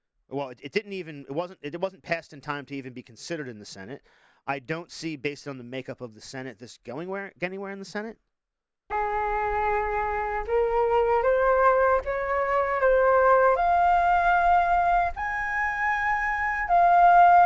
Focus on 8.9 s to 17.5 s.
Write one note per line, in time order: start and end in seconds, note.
8.90 10.44 G#4
10.47 11.22 A#4
11.22 12.00 C5
12.04 12.80 C#5
12.80 13.56 C5
13.56 15.12 F5
15.16 16.68 G#5
16.68 17.46 F5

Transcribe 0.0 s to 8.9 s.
Well, it, it didn't even. It wasn't. It wasn't passed in time to even be considered in the Senate. I don't see, based on the makeup of the Senate, this going where anywhere in the Senate.